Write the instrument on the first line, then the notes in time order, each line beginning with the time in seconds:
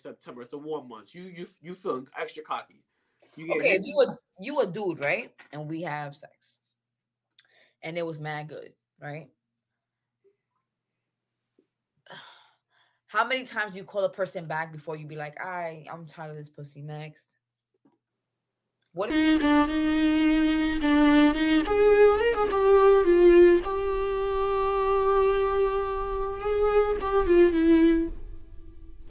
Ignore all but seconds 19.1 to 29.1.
viola
19.10 D#4
19.41 D4
19.67 D#4
20.81 D4
21.34 D#4
21.66 G#4
22.20 A#4
22.34 G#4
22.51 G4
23.04 F4
23.64 G4
26.40 G#4
27.01 G4
27.26 F4
27.52 E4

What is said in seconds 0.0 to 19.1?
September. It's the warm months. You you you feeling extra cocky. You okay, hit- if you a you a dude, right? And we have sex. And it was mad good, right? How many times do you call a person back before you be like, I I'm tired of this pussy next? What